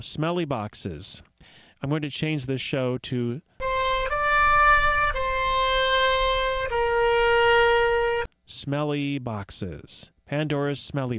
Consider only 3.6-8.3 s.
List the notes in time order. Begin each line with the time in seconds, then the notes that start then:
3.60 C5
4.09 D5
5.14 C5
6.70 A#4